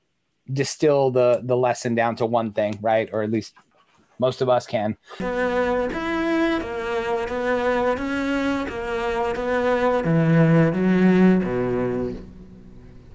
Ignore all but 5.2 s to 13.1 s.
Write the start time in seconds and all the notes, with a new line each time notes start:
5.20 B3
5.93 E4
6.61 A#3
7.28 B3
7.97 C#4
8.68 A#3
9.35 B3
10.04 E3
10.73 F#3
11.43 B2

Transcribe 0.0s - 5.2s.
distill the the lesson down to one thing, right? Or at least most of us can.